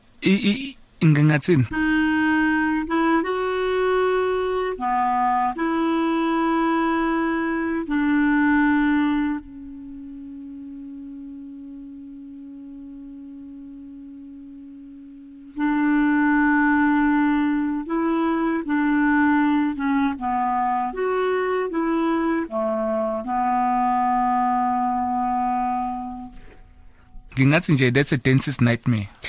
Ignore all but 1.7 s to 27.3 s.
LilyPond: \new Staff \with { instrumentName = "clarinet" } { \time 4/4 \tempo 4 = 78 dis'4. e'8 fis'2 | b4 e'2. | d'2 cis'2~ | cis'1~ |
cis'2 d'2~ | d'4 e'4 d'4. cis'8 | b4 fis'4 e'4 a4 | b1 | }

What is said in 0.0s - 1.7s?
i- i ngingathini?